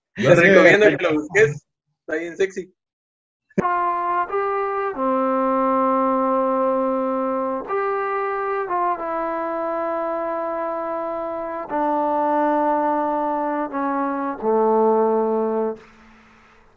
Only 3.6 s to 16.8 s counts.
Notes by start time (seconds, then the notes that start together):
3.60 F4
4.29 G4
4.95 C4
7.68 G4
8.68 F4
8.98 E4
11.70 D4
13.70 C#4
14.41 A3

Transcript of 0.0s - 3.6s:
Yo Te recomiendo que lo busques. Está bien sexy.